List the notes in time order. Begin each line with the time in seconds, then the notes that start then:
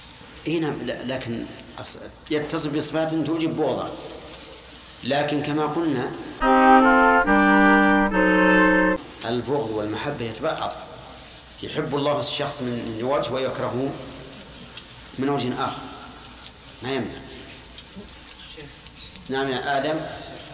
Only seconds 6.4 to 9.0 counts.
6.40 C4 D#4 G4
6.80 F4 A4
7.24 G3 D4 G4 A#4
8.10 F#3 D#4 A4 C5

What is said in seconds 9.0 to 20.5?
البغض والمحبة يتبعض يحب الله الشخص من وجه ويكرهه من وجه آخر ما يمنع نعم يا آدم